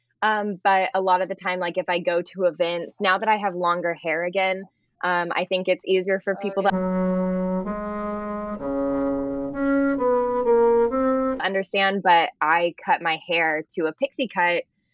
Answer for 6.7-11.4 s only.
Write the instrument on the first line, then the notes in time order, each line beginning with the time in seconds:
bassoon
6.70 F#3
7.64 G#3
8.58 C#3
9.52 C#4
9.97 B3
10.44 A#3
10.89 C4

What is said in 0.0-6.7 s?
Um, but a lot of the time, like if I go to events, now that I have longer hair again, um, I think it's easier for Oh, people yeah.